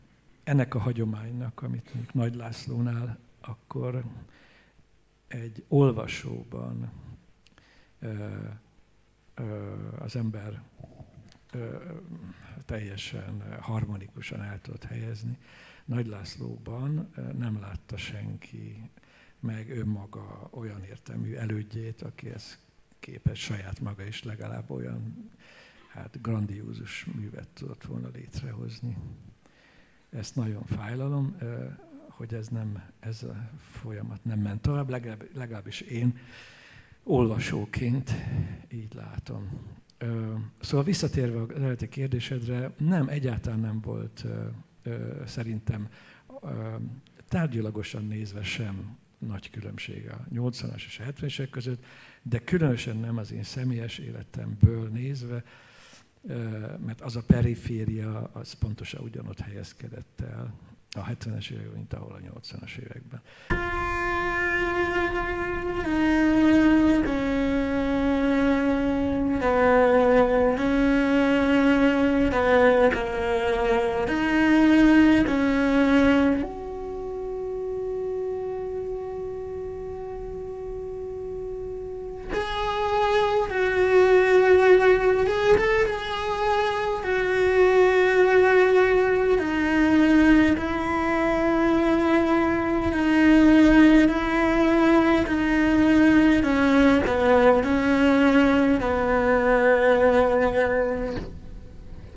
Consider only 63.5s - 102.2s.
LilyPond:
\new Staff \with { instrumentName = "cello" } { \time 4/4 \tempo 4 = 51 f'2 dis'4 cis'4~ | cis'4 b4 cis'4. b8 | ais4 dis'4 cis'4 fis'4~ | fis'1 |
gis'4 fis'4. gis'16 a'16 gis'4 | fis'2 dis'4 e'4~ | e'4 dis'4 e'4 dis'4 | cis'8 b8 cis'4 b2 | }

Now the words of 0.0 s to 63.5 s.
ennek a hagyománynak, amit mondjuk Nagy Lászlónál akkor egy olvasóban az ember teljesen harmonikusan el tudott helyezni. Nagy Lászlóban nem látta senki meg önmaga olyan értelmű elődjét, aki ezt képes saját maga is legalább olyan hát grandiózus művet tudott volna létrehozni. Ezt nagyon fájlalom, hogy ez, nem, ez a folyamat nem ment tovább, legalább, legalábbis én olvasóként így látom. Szóval visszatérve az eredeti kérdésedre, nem, egyáltalán nem volt szerintem tárgyilagosan nézve sem nagy különbség a 80-as és 70-esek között, de különösen nem az én személyes életemből nézve, mert az a periféria, az pontosan ugyanott helyezkedett el a 70-es években, mint ahol a 80-as években.